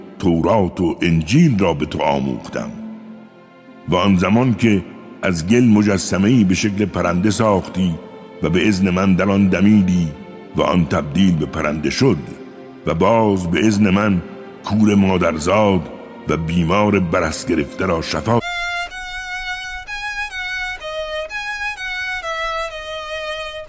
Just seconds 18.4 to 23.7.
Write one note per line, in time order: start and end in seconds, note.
18.40 18.88 F5
18.90 19.85 F#5
19.87 20.30 G#5
20.30 20.77 F#5
20.80 21.28 D#5
21.29 21.76 G#5
21.76 22.22 F#5
22.22 22.69 E5
22.69 23.65 D#5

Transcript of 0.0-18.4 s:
تورات و انجیل را به تو آموختم. و آن زمان که از گل مجسمهی به شکل پرنده ساختی و به ازن من در آن دمیدی و آن تبدیل به پرنده شد و باز به ازن من کور مادرزاد و بیمار برس گرفته را شفا